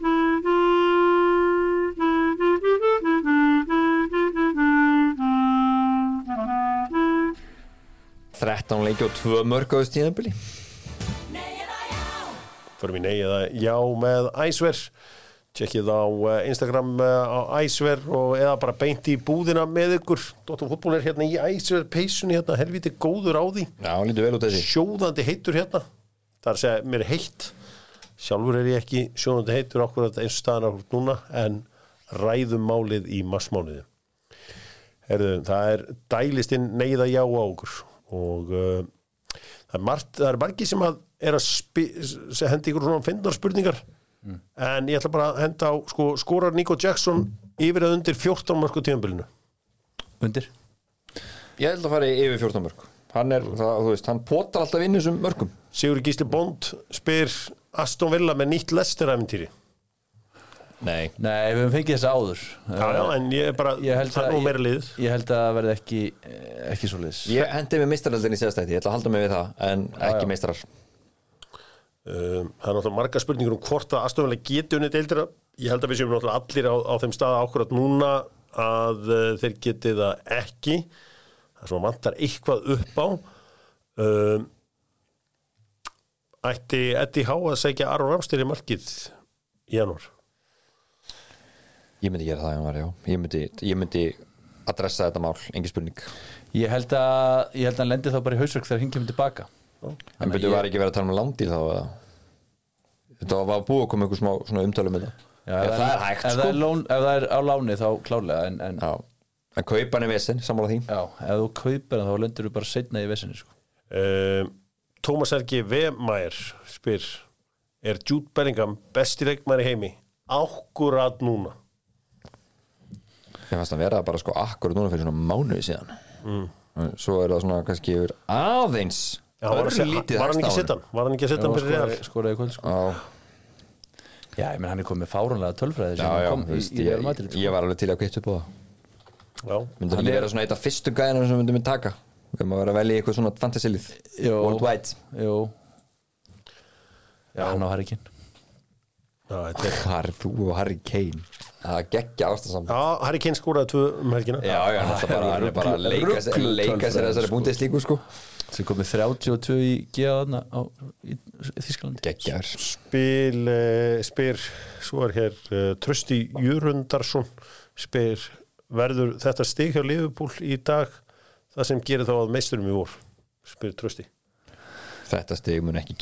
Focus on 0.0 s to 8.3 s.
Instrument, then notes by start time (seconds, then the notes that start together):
clarinet
0.00 E4
0.42 F4
1.96 E4
2.37 F4
2.61 G4
2.79 A4
3.01 E4
3.21 D4
3.65 E4
4.09 F4
4.32 E4
4.53 D4
5.15 C4
6.25 B3
6.36 A3
6.45 B3
6.90 E4